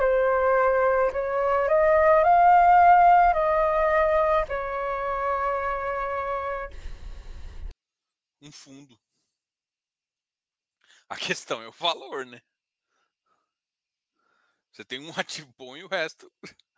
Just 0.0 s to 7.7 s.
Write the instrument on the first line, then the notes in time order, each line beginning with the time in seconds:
flute
0.00 C5
1.12 C#5
1.68 D#5
2.23 F5
3.33 D#5
4.48 C#5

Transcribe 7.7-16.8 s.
um fundo. A questão é o valor, né? Você tem um ativo bom e o resto,